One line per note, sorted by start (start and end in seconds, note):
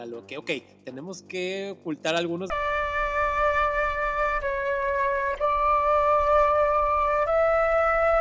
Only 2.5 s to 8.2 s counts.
2.50 4.40 D5
4.41 5.36 C#5
5.39 7.26 D5
7.26 8.20 E5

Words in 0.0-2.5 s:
lo que, ok, tenemos que ocultar algunos